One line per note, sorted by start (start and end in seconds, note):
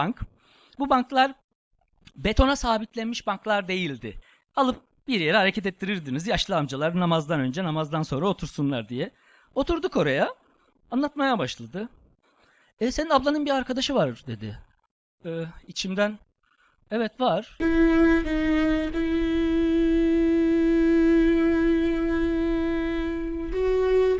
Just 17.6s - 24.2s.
17.60 18.24 E4
18.24 18.90 D#4
18.93 23.52 E4
23.52 24.18 F#4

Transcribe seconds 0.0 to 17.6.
bank. Bu banklar betona sabitlenmiş banklar değildi. Alıp bir yere hareket ettirirdiniz. Yaşlı amcalar namazdan önce namazdan sonra otursunlar diye. Oturduk oraya. Anlatmaya başladı. E senin ablanın bir arkadaşı var dedi. E, içimden evet var